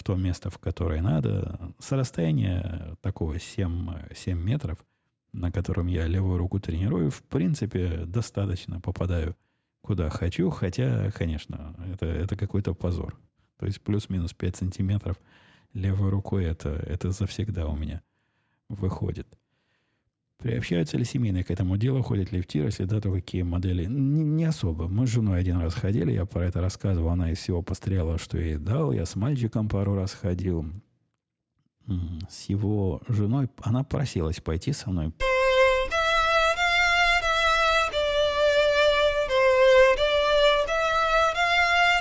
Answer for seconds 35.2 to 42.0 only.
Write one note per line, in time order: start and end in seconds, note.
35.20 35.88 C5
35.91 36.56 E5
36.56 37.21 F5
37.21 37.89 E5
37.92 39.28 D5
39.28 39.96 C5
39.96 40.65 D5
40.67 41.34 E5
41.34 42.01 F5